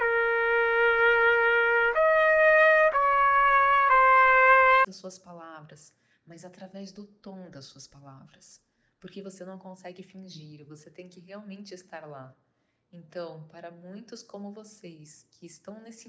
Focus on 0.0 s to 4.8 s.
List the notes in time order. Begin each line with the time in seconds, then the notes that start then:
0.00 A#4
1.94 D#5
2.93 C#5
3.89 C5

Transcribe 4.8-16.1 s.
das suas palavras, mas através do tom das suas palavras, porque você não consegue fingir, você tem que realmente estar lá. Então, para muitos como vocês que estão nesse